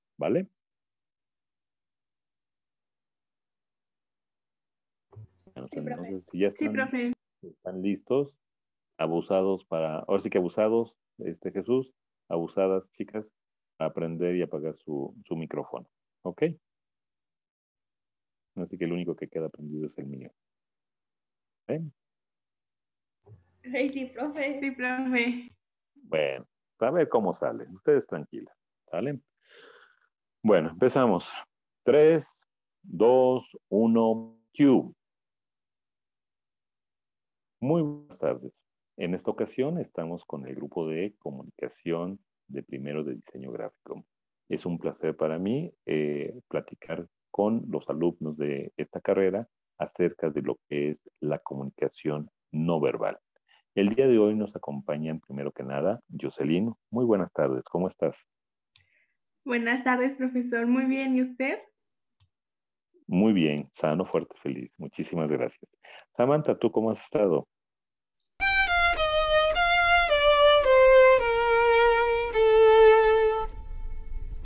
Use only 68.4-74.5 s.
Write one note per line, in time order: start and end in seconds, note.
68.40 68.67 G5
68.67 68.95 F5
68.96 69.52 D#5
69.54 70.08 F5
70.08 70.64 D5
70.64 71.19 C5
71.19 72.31 A#4
72.33 73.45 A4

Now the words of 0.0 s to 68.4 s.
¿vale? Bueno, Sí, entonces, profe. si ya Sí, están, profe. están listos, abusados para, ahora sí que abusados, este Jesús, abusadas chicas, a aprender y apagar su, su micrófono, ¿ok? Así que el único que queda prendido es el mío. ¿Eh? Ay, sí, profe. Sí, profe. Bueno, a ver cómo sale. Ustedes tranquilas, ¿sale? Bueno, empezamos. 3, 2, 1, Q. Muy buenas tardes. En esta ocasión estamos con el grupo de comunicación de primero de diseño gráfico. Es un placer para mí eh, platicar con los alumnos de esta carrera acerca de lo que es la comunicación no verbal. El día de hoy nos acompañan primero que nada Jocelyn. Muy buenas tardes, ¿cómo estás? Buenas tardes, profesor. Muy bien, ¿y usted? Muy bien, sano, fuerte, feliz. Muchísimas gracias. Samantha, ¿tú cómo has estado?